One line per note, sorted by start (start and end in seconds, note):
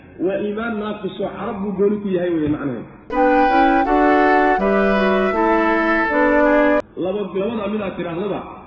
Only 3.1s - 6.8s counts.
3.10 3.47 B3
3.10 3.48 D4
3.10 3.84 B4
3.10 3.85 G5
3.47 3.85 C#4
3.47 3.84 E4
3.84 4.57 D4
3.84 4.58 F#4
3.84 4.59 A4
3.84 4.59 F#5
4.57 5.31 G3
4.57 4.95 G4
4.57 5.34 B4
4.57 6.07 E5
4.95 5.33 F#4
5.31 6.05 A3
5.31 6.07 E4
5.31 6.43 A4
6.09 6.80 B3
6.09 6.80 D4
6.09 6.80 D5
6.43 6.80 G#4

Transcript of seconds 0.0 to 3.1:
waa iimaan naaqisoo carab buu gooni ku yahay weye macnaheed